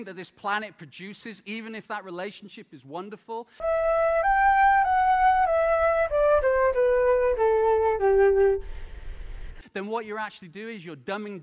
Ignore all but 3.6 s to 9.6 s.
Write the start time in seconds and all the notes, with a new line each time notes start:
3.60 E5
4.22 G5
4.84 F#5
5.46 E5
6.10 D5
6.42 C5
6.73 B4
7.37 A4
7.99 G4